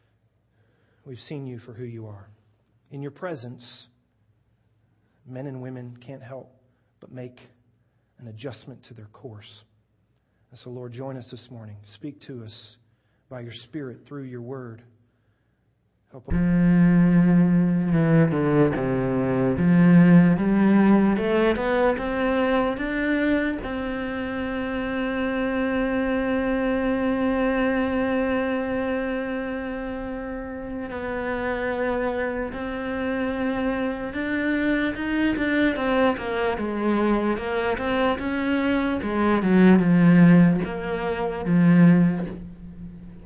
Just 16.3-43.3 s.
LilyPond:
\new Staff \with { instrumentName = "cello" } { \time 4/4 \tempo 4 = 74 f2 e8 d8 c4 | f4 g4 a8 b8 c'4 | d'4 c'2.~ | c'1~ |
c'2 b2 | c'2 d'4 dis'8 d'8 | c'8 ais8 gis4 ais8 c'8 cis'4 | gis8 fis8 f4 ais4 f4 | }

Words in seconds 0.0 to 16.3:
we've seen you for who you are. In your presence, men and women can't help but make an adjustment to their course. And so, Lord, join us this morning. Speak to us by your Spirit through your word. Help